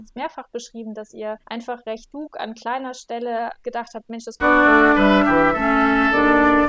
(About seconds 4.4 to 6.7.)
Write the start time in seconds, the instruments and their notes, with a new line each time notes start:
4.40 bassoon B3, clarinet D4, oboe F#4, flute D5
4.65 bassoon A3
4.95 bassoon G3, oboe B4, flute E5
5.24 bassoon E3, oboe G4
5.53 bassoon A3, clarinet C#4, oboe A4
6.10 bassoon D#2, clarinet D4, flute D5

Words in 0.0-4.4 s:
jetzt mehrfach beschrieben, dass ihr einfach recht klug an kleiner Stelle gedacht habt, Mensch, das